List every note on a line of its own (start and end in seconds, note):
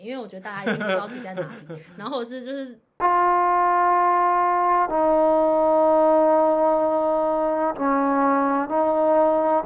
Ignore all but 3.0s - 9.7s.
3.00 4.89 F4
4.89 7.74 D#4
7.75 8.68 C#4
8.68 9.64 D#4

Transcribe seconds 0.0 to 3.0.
因为我觉得大家一定不知道自己在哪里， 然后是就是，